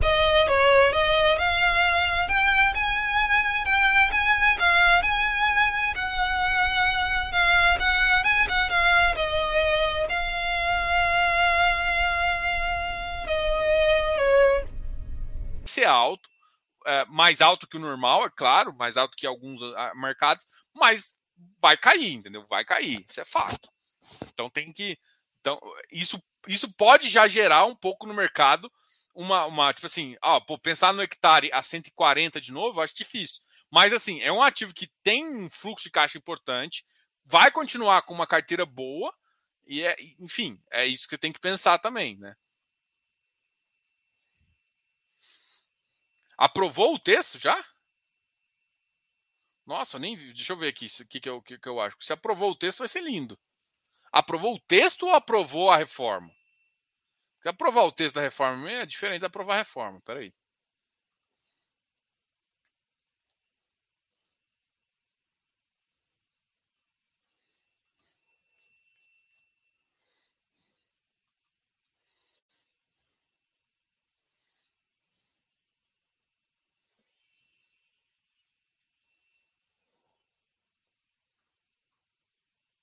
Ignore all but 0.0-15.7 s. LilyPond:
\new Staff \with { instrumentName = "violin" } { \time 4/4 \tempo 4 = 131 dis''4 cis''4 dis''4 f''4~ | f''4 g''4 gis''2 | g''4 gis''4 f''4 gis''4~ | gis''4 fis''2. |
f''4 fis''4 gis''8 fis''8 f''4 | dis''2 f''2~ | f''1~ | f''4 dis''2 cis''4 | }